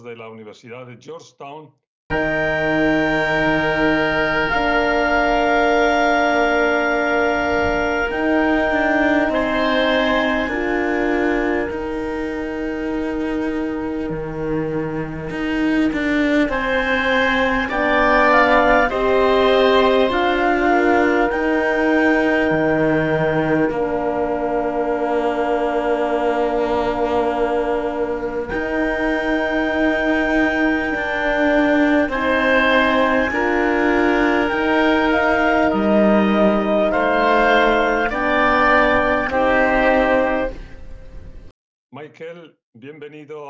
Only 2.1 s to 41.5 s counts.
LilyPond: <<
  \new Staff \with { instrumentName = "clarinet" } { \time 4/4 \tempo 4 = 50 g''2 f''2~ | f''4 g''4 gis''2 | g''1 | gis''4 g''8 f''8 dis''4 f''4 |
g''2 f''2~ | f''2 g''2~ | g''4 gis''2 g''8 f''8 | dis''4 f''4 g''4 c''4 | }
  \new Staff \with { instrumentName = "oboe" } { \time 4/4 ais'1~ | ais'2 c''4 ais'4~ | ais'1 | c''4 d''4 c''4. ais'8~ |
ais'1~ | ais'1~ | ais'4 c''4 ais'2~ | ais'4 c''4 d''4 g'4 | }
  \new Staff \with { instrumentName = "horn" } { \time 4/4 dis'2 d'2~ | d'4 dis'2 f'4 | dis'1~ | dis'4 d'4 g'4 f'4 |
dis'2 d'2~ | d'2 dis'2 | d'4 dis'4 f'4 dis'4~ | dis'2 d'4 dis'4 | }
  \new Staff \with { instrumentName = "cello" } { \time 4/4 dis2 ais2~ | ais4 dis'8 d'8 c'4 d'4 | dis'2 dis4 dis'8 d'8 | c'4 b4 c'4 d'4 |
dis'4 dis4 ais2~ | ais2 dis'2 | d'4 c'4 d'4 dis'4 | g4 a4 b4 c'4 | }
>>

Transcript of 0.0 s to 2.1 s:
de la Universidad de Georgetown.